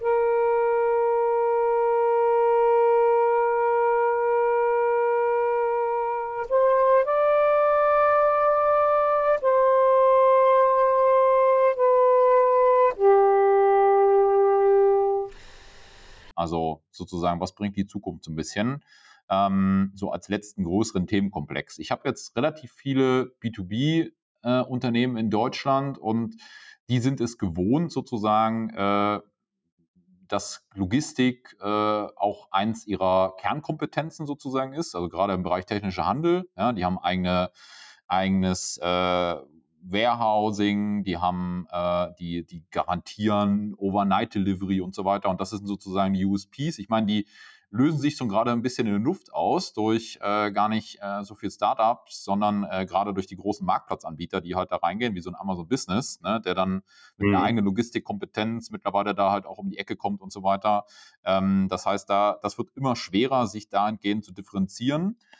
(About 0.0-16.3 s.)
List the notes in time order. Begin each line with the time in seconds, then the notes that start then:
0.00 A#4
6.49 C5
7.04 D5
9.41 C5
11.75 B4
12.95 G4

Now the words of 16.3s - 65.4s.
Also sozusagen, was bringt die Zukunft so ein bisschen? Ähm, so als letzten größeren Themenkomplex. Ich habe jetzt relativ viele B2B-Unternehmen äh, in Deutschland und die sind es gewohnt, sozusagen äh, dass Logistik äh, auch eins ihrer Kernkompetenzen sozusagen ist, also gerade im Bereich technischer Handel. Ja, die haben eigene, eigenes äh, Warehousing, die haben, äh, die, die garantieren Overnight Delivery und so weiter. Und das sind sozusagen die USPs. Ich meine, die lösen sich schon gerade ein bisschen in der Luft aus durch äh, gar nicht äh, so viel Startups, sondern äh, gerade durch die großen Marktplatzanbieter, die halt da reingehen, wie so ein Amazon Business, ne, der dann mit mhm. einer eigenen Logistikkompetenz mittlerweile da halt auch um die Ecke kommt und so weiter. Ähm, das heißt, da das wird immer schwerer, sich dahingehend zu differenzieren.